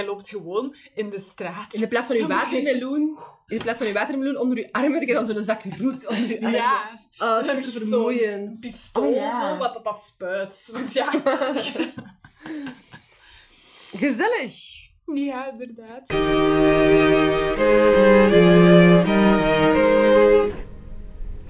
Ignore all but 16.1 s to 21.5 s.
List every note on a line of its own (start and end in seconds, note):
16.10 17.56 D#3
16.10 18.29 D#4
16.10 17.57 G4
16.10 17.56 D#5
17.56 17.92 G#3
17.56 19.04 G#4
17.56 18.30 C5
17.96 18.32 G3
18.29 19.04 F3
18.29 19.00 F4
18.29 19.03 D5
19.00 19.38 G3
19.00 20.46 D#4
19.00 20.13 A#4
19.06 19.74 D#5
19.38 19.75 D#3
19.74 20.49 G#3
19.74 20.47 C5
20.13 20.50 G#4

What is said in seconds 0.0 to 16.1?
loopt gewoon in de straat. In de plaats van je Dan watermeloen, in de plaats van je watermeloen onder je arm heb je dan zo'n zak roet onder je arm. Ja, Oh, dan super je vermoeiend. een pistool Oh, ja. zo, wat dat, dat spuit. Want ja, Gezellig. Ja inderdaad.